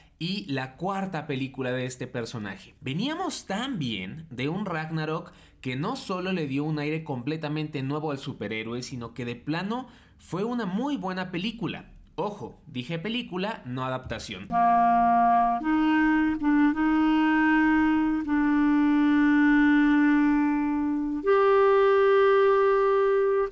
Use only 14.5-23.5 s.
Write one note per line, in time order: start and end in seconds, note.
14.50 15.60 A#3
15.60 16.35 D#4
16.40 16.73 D4
16.73 18.23 D#4
18.25 21.23 D4
21.23 23.48 G4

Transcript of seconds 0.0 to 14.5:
y la cuarta película de este personaje. Veníamos tan bien de un Ragnarok que no solo le dio un aire completamente nuevo al superhéroe, sino que de plano fue una muy buena película. Ojo, dije película, no adaptación.